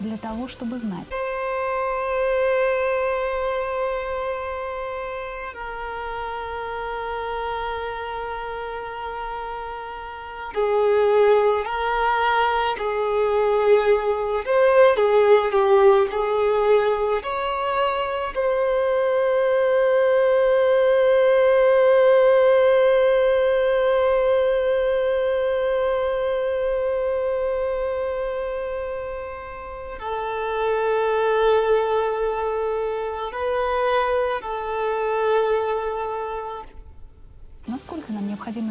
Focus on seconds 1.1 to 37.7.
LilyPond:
\new Staff \with { instrumentName = "violin" } { \time 4/4 \tempo 4 = 54 c''1 | ais'1~ | ais'8 gis'4 ais'4 gis'4. | c''8 gis'8 g'8 gis'4 cis''4 c''8~ |
c''1~ | c''1~ | c''2 a'2~ | a'4 b'4 a'2 | }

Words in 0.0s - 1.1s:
для того, чтобы знать,